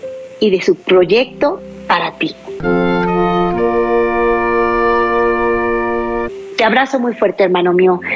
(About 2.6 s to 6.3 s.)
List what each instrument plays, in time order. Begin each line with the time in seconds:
2.60 tuba F3, saxophone C4, flute A4, oboe F5
3.06 saxophone F4, oboe D#5
3.52 tuba A#3, flute A#4, oboe D5